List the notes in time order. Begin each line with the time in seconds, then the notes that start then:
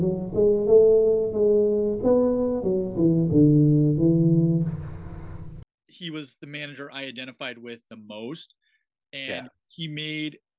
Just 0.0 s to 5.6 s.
0.00 F#3
0.34 G#3
0.67 A3
1.32 G#3
2.03 B3
2.63 F#3
2.96 E3
3.31 D3
3.97 E3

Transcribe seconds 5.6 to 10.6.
he was the manager I identified with the most, and yeah. he made